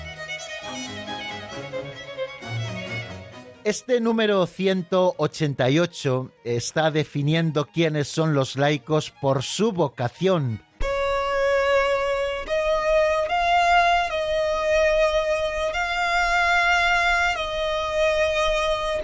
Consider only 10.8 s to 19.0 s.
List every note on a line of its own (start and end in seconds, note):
10.81 12.46 C#5
12.47 13.28 D#5
13.28 14.10 F5
14.10 15.73 D#5
15.73 17.35 F5
17.35 19.00 D#5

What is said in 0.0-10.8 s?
Este número 188 está definiendo quiénes son los laicos por su vocación,